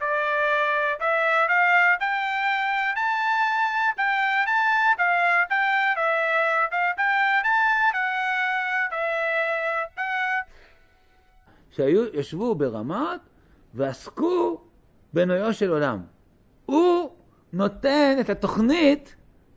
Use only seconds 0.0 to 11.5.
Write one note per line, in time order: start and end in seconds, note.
0.00 0.99 D5
0.99 1.48 E5
1.48 1.97 F5
2.00 2.95 G5
2.95 3.94 A5
3.97 4.46 G5
4.46 4.95 A5
4.97 5.47 F5
5.49 5.95 G5
5.95 6.70 E5
6.71 6.96 F5
6.97 7.43 G5
7.43 7.92 A5
7.92 8.90 F#5
8.90 9.89 E5
9.96 10.46 F#5